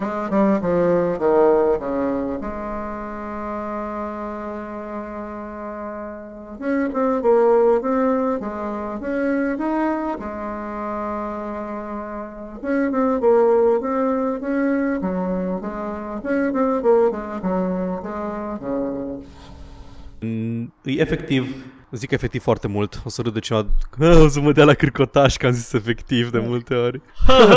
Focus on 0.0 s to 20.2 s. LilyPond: \new Staff \with { instrumentName = "bassoon" } { \time 4/4 \tempo 4 = 100 gis8 g8 f4 dis4 cis4 | gis1~ | gis2. cis'8 c'8 | ais4 c'4 gis4 cis'4 |
dis'4 gis2.~ | gis4 cis'8 c'8 ais4 c'4 | cis'4 fis4 gis4 cis'8 c'8 | ais8 gis8 fis4 gis4 cis4 | }